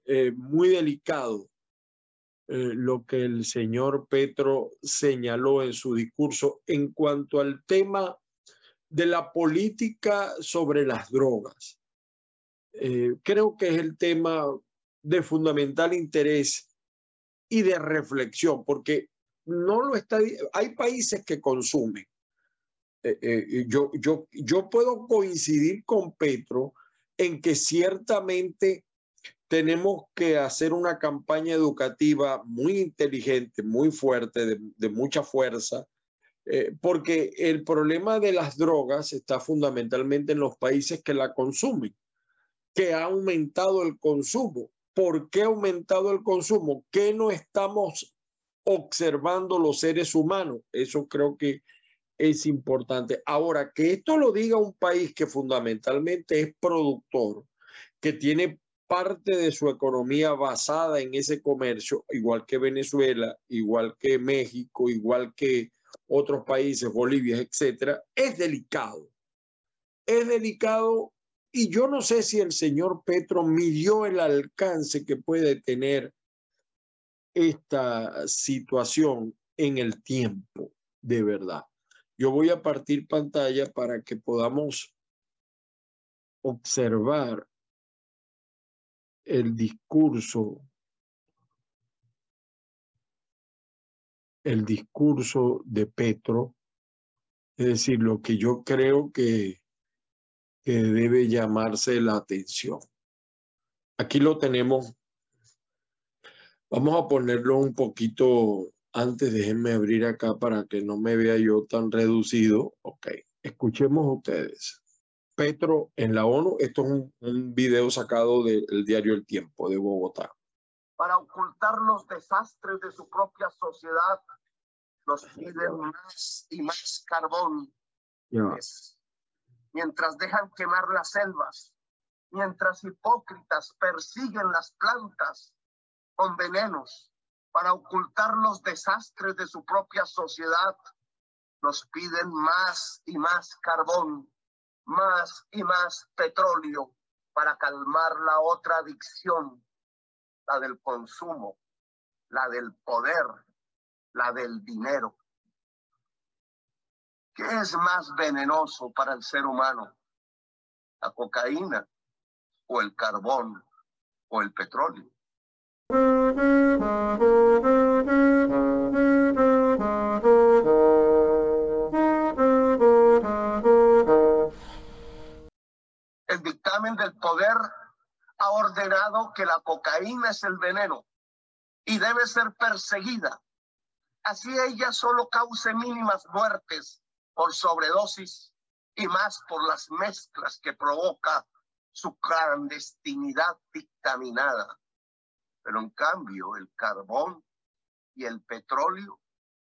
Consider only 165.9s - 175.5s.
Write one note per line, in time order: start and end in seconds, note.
165.90 166.33 C4
166.36 166.78 C#4
166.78 167.18 G#3
167.18 167.61 A#3
167.61 168.04 C4
168.05 168.48 C#4
168.48 168.91 C#3
168.91 169.34 C#4
169.35 169.78 C4
169.78 170.21 G#3
170.22 170.62 A#3
170.62 171.91 D#3
171.91 172.34 D#4
172.36 172.78 C4
172.78 173.21 A#3
173.22 173.62 G#3
173.62 174.05 A#3
174.05 174.48 D#3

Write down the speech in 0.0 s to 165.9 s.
eh, muy delicado eh, lo que el señor Petro señaló en su discurso en cuanto al tema de la política sobre las drogas. Eh, creo que es el tema de fundamental interés y de reflexión, porque no lo está. Hay países que consumen. yo, yo, yo puedo coincidir con Petro en que ciertamente tenemos que hacer una campaña educativa muy inteligente, muy fuerte, de, mucha fuerza, eh, porque el problema de las drogas está fundamentalmente en los países que la consumen, que ha aumentado el consumo. ¿Por qué ha aumentado el consumo? ¿Qué no estamos observando los seres humanos? Eso creo que es importante. Ahora, que esto lo diga un país que fundamentalmente es productor, que tiene parte de su economía basada en ese comercio, igual que Venezuela, igual que México, igual que otros países, Bolivia, etcétera, es delicado. Es delicado y yo no sé si el señor Petro midió el alcance que puede tener esta situación en el tiempo, de verdad. Yo voy a partir pantalla para que podamos observar el discurso, el discurso de Petro, es decir, lo que yo creo que, que debe llamarse la atención. Aquí lo tenemos. Vamos a ponerlo un poquito antes déjenme abrir acá para que no me vea yo tan reducido. Ok, escuchemos ustedes. Petro en la ONU, esto es un, video sacado del diario El Tiempo de Bogotá. Para ocultar los desastres de su propia sociedad, nos piden más y más carbón. Mientras dejan quemar las selvas, mientras hipócritas persiguen las plantas con venenos, para ocultar los desastres de su propia sociedad, nos piden más y más carbón, más y más petróleo para calmar la otra adicción, la del consumo, la del poder, la del dinero. ¿Qué es más venenoso para el ser humano? ¿La cocaína o el carbón o el petróleo?